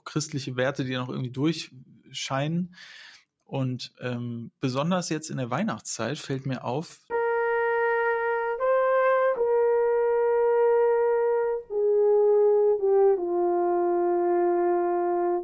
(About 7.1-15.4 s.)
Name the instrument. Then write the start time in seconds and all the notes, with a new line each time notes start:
horn
7.10 A#4
8.59 C5
9.36 A#4
11.69 G#4
12.79 G4
13.17 F4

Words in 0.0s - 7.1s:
christliche Werte, die noch irgendwie durchscheinen. Und ähm, besonders jetzt in der Weihnachtszeit fällt mir auf,